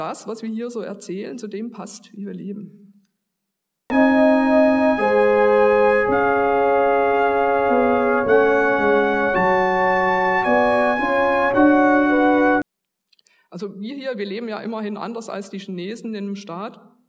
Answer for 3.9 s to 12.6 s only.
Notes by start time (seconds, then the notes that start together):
3.90 C4 D#4 D#5 G#5
4.98 G#3 G#4 C5
6.06 C#4 C#5 F5
7.69 B3
8.25 A3 C#4 F#5
8.78 G#3
9.33 F#3 F#4 A5
10.43 B3 D5 G#5
10.97 C#4 F4 C#5
11.54 D4 F#4 F#5
12.09 B4